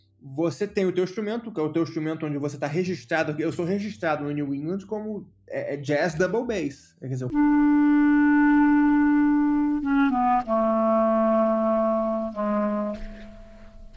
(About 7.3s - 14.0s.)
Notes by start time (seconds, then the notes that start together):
7.30 D4
9.81 C#4
10.10 B3
10.45 A3
12.32 G#3